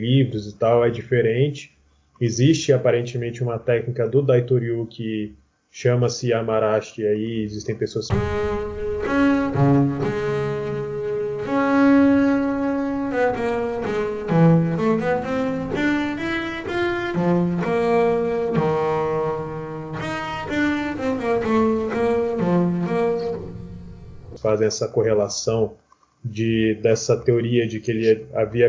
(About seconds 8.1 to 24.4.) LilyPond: \new Staff \with { instrumentName = "double bass" } { \time 4/4 \tempo 4 = 126 gis2 cis'4 cis4 | gis2. cis'4~ | cis'2~ cis'8 b8 ais4 | gis4 e4 a8 b8 c'4 |
d'4 e'4 f'4 f4 | ais2 dis2~ | dis4 dis'4 d'4 c'8 ais8 | a4 ais4 f4 ais4 | }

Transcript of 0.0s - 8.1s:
livros e tal é diferente. Existe aparentemente uma técnica do Daitoryu que chama-se Amarashi, aí existem pessoas